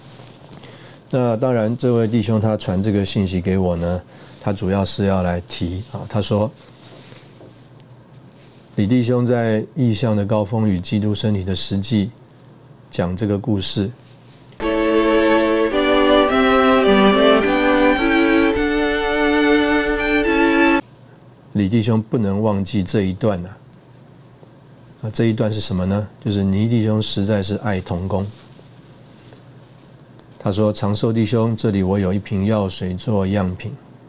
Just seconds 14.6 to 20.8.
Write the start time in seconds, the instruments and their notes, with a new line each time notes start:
14.60 cello A3, viola E4, violin A4 C#5
15.69 cello B3, viola D4, violin G4 D5
16.27 viola C4, cello C4, violin E5
16.83 cello G3, viola B3, violin D5
17.11 cello A3, viola C4
17.39 cello B3, viola D4, violin G5
17.96 cello C#4, viola E4, violin A4
18.54 viola D4, cello D4, violin F#5
19.98 violin G5
20.23 cello C#4, viola E4, violin A5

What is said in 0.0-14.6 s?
那当然，这位弟兄他传这个信息给我呢，他主要是要来提啊，他说李弟兄在异象的高峰与基督身体的实际讲这个故事，